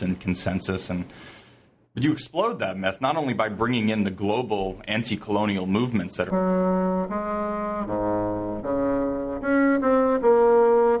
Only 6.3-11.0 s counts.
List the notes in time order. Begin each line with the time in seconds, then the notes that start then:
6.30 F#3
7.08 G#3
7.86 G#2
8.62 C#3
9.41 C#4
9.81 C4
10.21 A#3